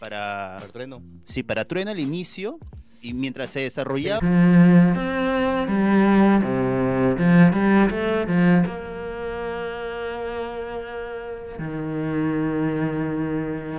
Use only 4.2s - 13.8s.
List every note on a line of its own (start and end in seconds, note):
4.21 4.94 F3
4.94 5.67 C4
5.67 6.42 G3
6.43 7.17 C3
7.18 7.52 F3
7.52 7.89 G3
7.90 8.27 A3
8.27 8.64 F3
8.66 11.58 A#3
11.58 13.79 D#3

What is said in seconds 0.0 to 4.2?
para, Para Trueno. sí, para Trueno al inicio y mientras se Se le desarrollaba